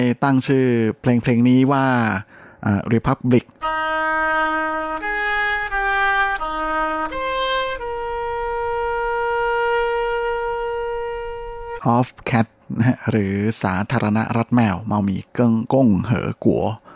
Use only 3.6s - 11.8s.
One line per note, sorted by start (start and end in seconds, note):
3.61 5.00 D#4
5.00 5.70 G#4
5.70 6.38 G4
6.38 7.08 D#4
7.10 7.79 C5
7.79 11.79 A#4